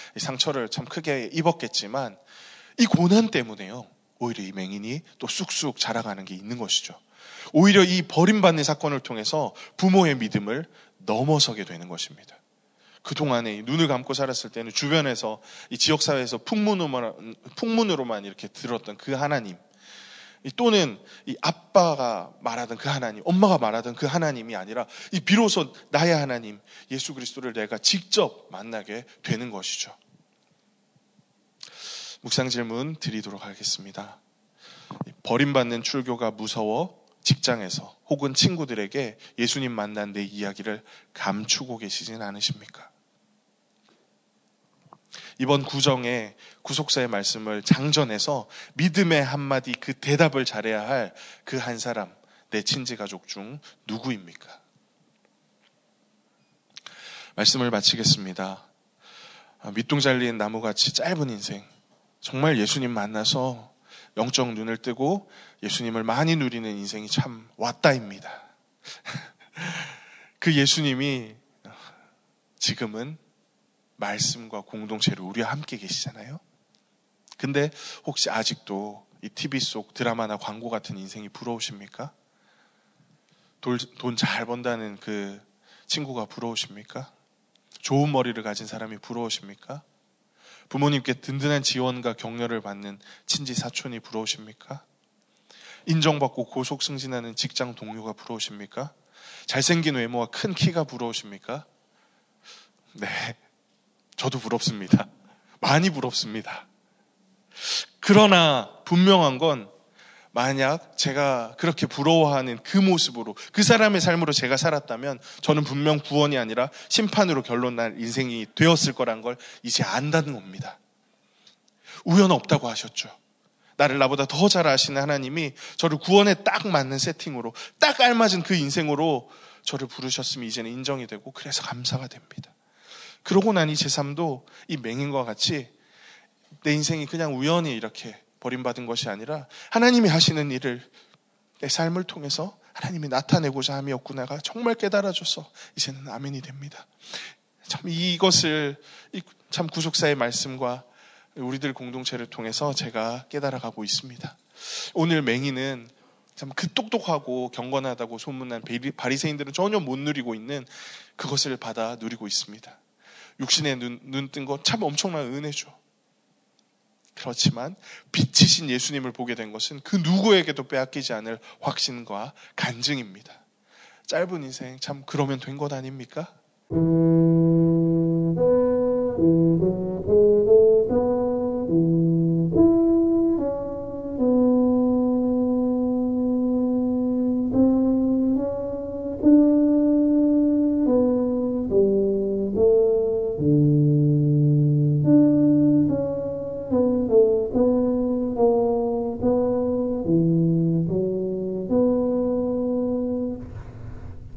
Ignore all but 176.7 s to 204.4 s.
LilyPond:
\new Staff \with { instrumentName = "tuba" } { \time 4/4 \tempo 4 = 72 e2 b4 e8 fis8 | gis8 a8 b4 e4 e'4 | cis'4 b2.~ | b4 c'4 cis'4 d'4~ |
d'4 b4 g4 a4 | d2 d'4 cis'4 | b8 a8 b4 ais4 b4 | e4 fis4 b2 | }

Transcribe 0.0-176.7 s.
상처를 참 크게 입었겠지만 이 고난 때문에요. 오히려 이 맹인이 또 쑥쑥 자라가는 게 있는 것이죠. 오히려 이 버림받는 사건을 통해서 부모의 믿음을 넘어서게 되는 것입니다. 그동안에 눈을 감고 살았을 때는 주변에서 이 지역사회에서 풍문으로만, 풍문으로만 이렇게 들었던 그 하나님, 또는 이 아빠가 말하던 그 하나님, 엄마가 말하던 그 하나님이 아니라 이 비로소 나의 하나님, 예수 그리스도를 내가 직접 만나게 되는 것이죠. 묵상 질문 드리도록 하겠습니다. 버림받는 출교가 무서워 직장에서 혹은 친구들에게 예수님 만난 내 이야기를 감추고 계시진 않으십니까? 이번 구정에 구속사의 말씀을 장전해서 믿음의 한마디 그 대답을 잘해야 할 그 한 사람, 내 친지 가족 중 누구입니까? 말씀을 마치겠습니다. 밑동 잘린 나무같이 짧은 인생, 정말 예수님 만나서 영적 눈을 뜨고 예수님을 많이 누리는 인생이 참 왔다입니다. 그 예수님이 지금은 말씀과 공동체로 우리와 함께 계시잖아요. 근데 혹시 아직도 이 TV 속 드라마나 광고 같은 인생이 부러우십니까? 돈 잘 번다는 그 친구가 부러우십니까? 좋은 머리를 가진 사람이 부러우십니까? 부모님께 든든한 지원과 격려를 받는 친지 사촌이 부러우십니까? 인정받고 고속 승진하는 직장 동료가 부러우십니까? 잘생긴 외모와 큰 키가 부러우십니까? 네. 저도 부럽습니다. 많이 부럽습니다. 그러나 분명한 건 만약 제가 그렇게 부러워하는 그 모습으로 그 사람의 삶으로 제가 살았다면 저는 분명 구원이 아니라 심판으로 결론 날 인생이 되었을 거란 걸 이제 안다는 겁니다. 우연 없다고 하셨죠. 나를 나보다 더 잘 아시는 하나님이 저를 구원에 딱 맞는 세팅으로 딱 알맞은 그 인생으로 저를 부르셨으면 이제는 인정이 되고 그래서 감사가 됩니다. 그러고 나니 제 삶도 이 맹인과 같이 내 인생이 그냥 우연히 이렇게 버림받은 것이 아니라 하나님이 하시는 일을 내 삶을 통해서 하나님이 나타내고자 함이었구나가 정말 깨달아줘서 이제는 아멘이 됩니다. 참 이것을 참 구속사의 말씀과 우리들 공동체를 통해서 제가 깨달아가고 있습니다. 오늘 맹인은 참 그 똑똑하고 경건하다고 소문난 바리새인들은 전혀 못 누리고 있는 그것을 받아 누리고 있습니다. 육신의 눈, 눈뜬거참 엄청난 은혜죠. 그렇지만 빛이신 예수님을 보게 된 것은 그 누구에게도 빼앗기지 않을 확신과 간증입니다. 짧은 인생 참 그러면 된 것 아닙니까?